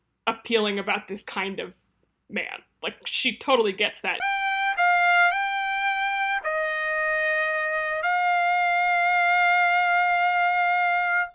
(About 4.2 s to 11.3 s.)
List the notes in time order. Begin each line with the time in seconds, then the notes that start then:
4.20 G5
4.77 F5
5.31 G5
6.43 D#5
8.02 F5